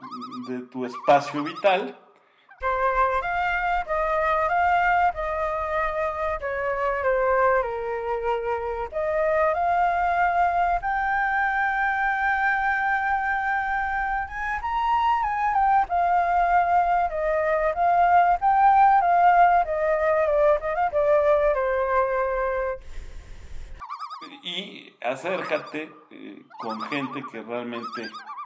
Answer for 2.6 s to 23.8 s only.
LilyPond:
\new Staff \with { instrumentName = "flute" } { \time 4/4 \tempo 4 = 95 c''4 f''4 dis''4 f''4 | dis''2 cis''4 c''4 | ais'2 dis''4 f''4~ | f''4 g''2.~ |
g''2~ g''8 gis''8 ais''4 | gis''8 g''8 f''2 dis''4 | f''4 g''4 f''4 dis''4 | d''8 dis''16 f''16 d''4 c''2 | }